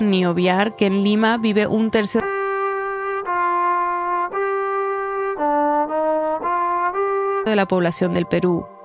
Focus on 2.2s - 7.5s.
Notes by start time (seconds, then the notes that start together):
2.20 G4
3.25 F4
4.32 G4
5.37 D4
5.88 D#4
6.42 F4
6.93 G4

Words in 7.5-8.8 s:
de la población del Perú.